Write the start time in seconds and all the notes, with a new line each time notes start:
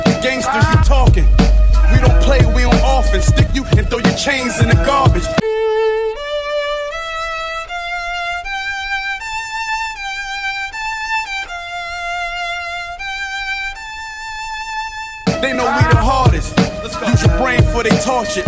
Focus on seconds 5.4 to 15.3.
5.40 A4
6.15 D5
6.91 E5
7.68 F5
8.44 G5
9.20 A5
9.95 G5
10.72 A5
11.26 G5
11.48 F5
12.98 G5
13.75 A5